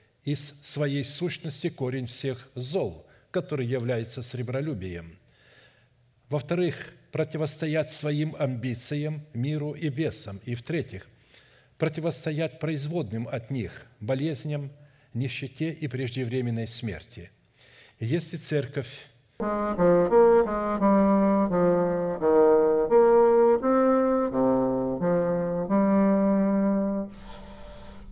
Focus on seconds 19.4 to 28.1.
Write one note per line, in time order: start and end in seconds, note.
19.40 19.75 G#3
19.77 20.09 F3
20.09 20.44 A#3
20.44 20.79 G#3
20.79 21.49 G3
21.49 22.19 F3
22.19 22.89 D#3
22.89 23.58 A#3
23.61 24.30 C4
24.30 24.99 C3
24.99 25.68 F3
25.68 27.07 G3